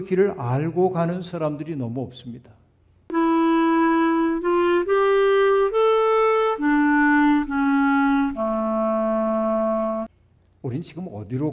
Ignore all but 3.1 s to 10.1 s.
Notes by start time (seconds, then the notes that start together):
3.10 E4
4.40 F4
4.85 G4
5.71 A4
6.58 D4
7.46 C#4
8.34 A3